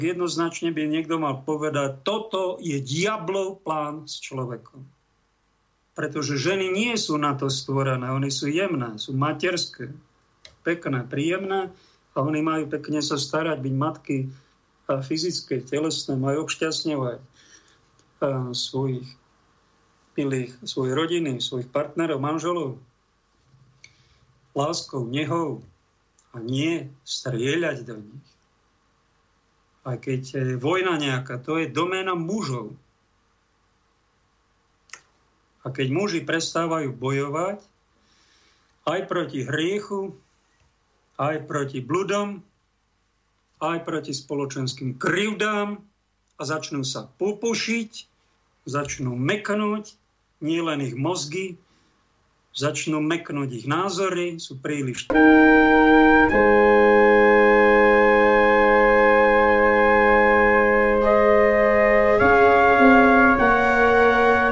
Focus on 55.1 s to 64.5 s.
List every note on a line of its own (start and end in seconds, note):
55.10 56.28 D#4
55.10 61.00 D#4
55.10 56.30 A#4
55.10 56.28 G5
56.28 62.20 G#3
56.28 62.18 C5
56.28 60.99 G#5
61.01 63.36 G#4
61.01 62.19 D#5
62.18 62.78 C#4
62.18 64.51 C#5
62.18 63.36 F5
62.78 63.37 C4
63.38 64.51 A#3
63.38 64.51 A#4
63.38 64.51 F#5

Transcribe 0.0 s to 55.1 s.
jednoznačne by niekto mal povedať, toto je diablov plán s človekom. Pretože ženy nie sú na to stvorené, oni sú jemné, sú materské, pekné, príjemné a oni majú pekne sa starať, byť matky, a fyzické, telesné, majú obšťastňovať svojich milých, svoje rodiny, svojich partnerov, manželov, láskou, nehou a nie strieľať do nich. Aj keď je vojna nejaká, to je doména mužov. A keď muži prestávajú bojovať aj proti hriechu, aj proti bludom, aj proti spoločenským krivdám a začnú sa popušiť, začnú meknúť, nie len ich mozgy, začnú meknúť ich názory, sú príliš